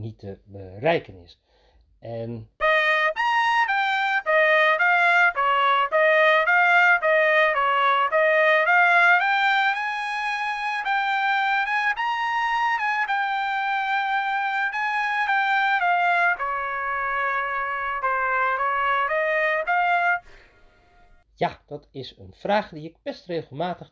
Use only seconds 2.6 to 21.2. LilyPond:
\new Staff \with { instrumentName = "trumpet" } { \time 4/4 \tempo 4 = 109 dis''4 ais''4 g''4 dis''4 | f''4 cis''4 dis''4 f''4 | dis''4 cis''4 dis''4 f''4 | g''4 gis''2 g''4~ |
g''8 gis''8 ais''4. gis''8 g''4~ | g''2 gis''4 g''4 | f''4 cis''2. | c''4 cis''4 dis''4 f''4 | }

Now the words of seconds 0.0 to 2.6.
niet te bereiken is. En